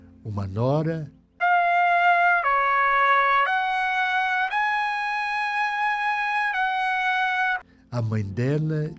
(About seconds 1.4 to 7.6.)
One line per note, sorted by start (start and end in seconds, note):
1.40 2.43 F5
2.43 3.45 C#5
3.45 4.49 F#5
4.50 6.53 G#5
6.53 7.56 F#5